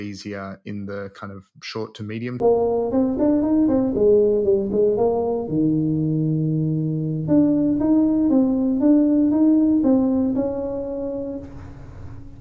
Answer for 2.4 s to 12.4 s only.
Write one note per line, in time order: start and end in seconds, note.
2.40 2.91 A#3
2.91 3.17 C4
3.19 3.42 D4
3.42 3.68 D#4
3.68 3.93 C4
3.95 4.43 G#3
4.43 4.69 G3
4.71 4.97 G#3
4.97 5.48 A#3
5.48 7.27 D#3
7.27 7.78 D4
7.79 8.30 D#4
8.30 8.80 C4
8.80 9.31 D4
9.31 9.82 D#4
9.83 10.34 C4
10.35 11.38 C#4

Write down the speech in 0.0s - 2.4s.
easier in the kind of short to medium